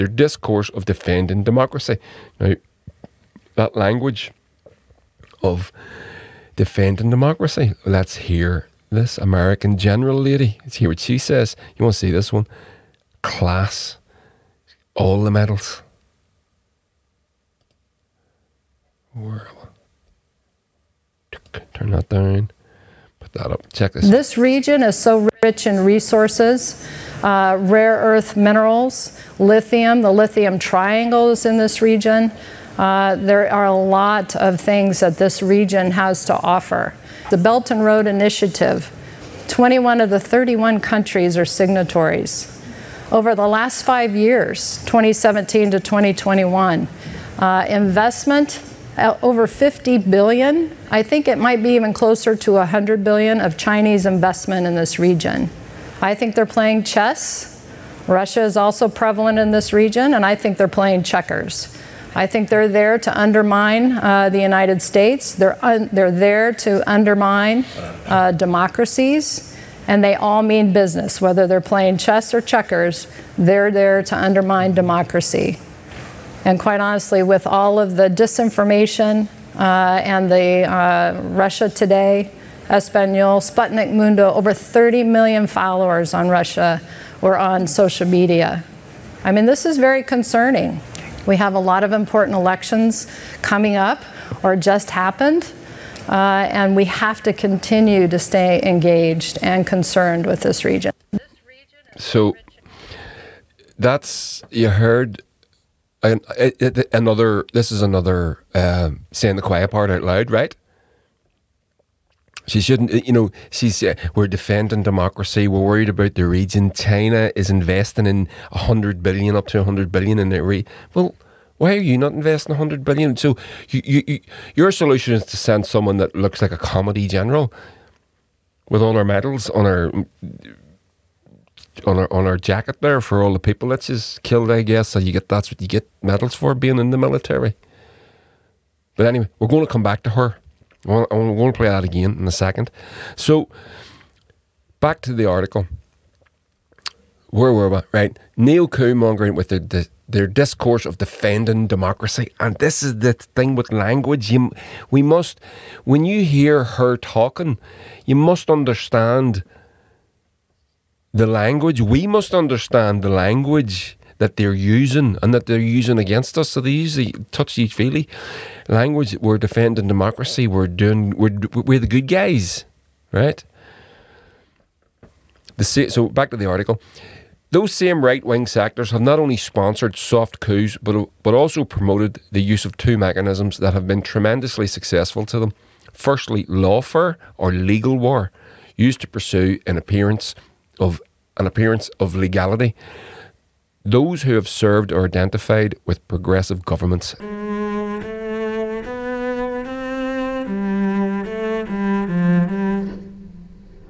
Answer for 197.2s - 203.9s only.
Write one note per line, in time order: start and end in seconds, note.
197.20 198.01 G#3
198.02 198.83 A3
198.85 199.65 B3
199.65 200.45 C4
200.45 201.24 G3
201.24 201.65 A3
201.69 202.07 G3
202.07 202.47 F3
202.47 202.88 G3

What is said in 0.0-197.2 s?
their discourse of defending democracy. Now, that language of defending democracy, let's hear this American general lady. Let's hear what she says. You want to see this one? Class. All the medals. Where? Turn that down. Put that up. Check this. This region is so rich in resources, uh, rare earth minerals, lithium. The lithium triangle is in this region. Uh, there are a lot of things that this region has to offer. The Belt and Road Initiative, 21 of the 31 countries are signatories. Over the last five years, 2017 to 2021, uh, investment over 50 billion. I think it might be even closer to 100 billion of Chinese investment in this region. I think they're playing chess. Russia is also prevalent in this region, and I think they're playing checkers. I think they're there to undermine uh, the United States. They're, un- they're there to undermine uh, democracies, and they all mean business. Whether they're playing chess or checkers, they're there to undermine democracy. And quite honestly, with all of the disinformation uh, and the uh, Russia Today, Espanol, Sputnik Mundo, over 30 million followers on Russia or on social media. I mean, this is very concerning. We have a lot of important elections coming up or just happened. Uh, and we have to continue to stay engaged and concerned with this region. So that's you heard an, another. This is another um, saying the quiet part out loud, right? She shouldn't, you know, she's, uh, we're defending democracy. We're worried about the region. China is investing in 100 billion, up to 100 billion in the region. Well, why are you not investing 100 billion? So you, you, you, your solution is to send someone that looks like a comedy general with all our medals on our on our on our jacket there for all the people that she's killed, I guess. So you get that's what you get medals for being in the military. But anyway, we're going to come back to her. I'm going to play that again in a second. So back to the article. Where were we? Right, neo coup mongering with the, the their discourse of defending democracy. And this is the thing with language. You, we must, when you hear her talking, you must understand the language. We must understand the language that they're using and that they're using against us. So they use the touchy feely language. We're defending democracy. We're doing. We're we're the good guys, right? The so back to the article. Those same right wing sectors have not only sponsored soft coups, but, but also promoted the use of two mechanisms that have been tremendously successful to them. Firstly, lawfare or legal war, used to pursue an appearance of an appearance of legality. Those who have served or identified with progressive governments.